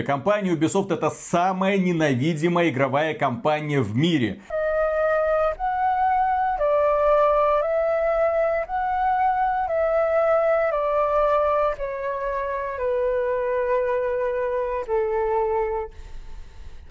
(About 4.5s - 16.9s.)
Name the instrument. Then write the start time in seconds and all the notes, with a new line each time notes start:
flute
4.50 D#5
5.56 F#5
6.58 D5
7.62 E5
8.66 F#5
9.67 E5
10.71 D5
11.77 C#5
12.78 B4
14.87 A4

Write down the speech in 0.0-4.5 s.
Компания Ubisoft это самая ненавидимая игровая компания в мире.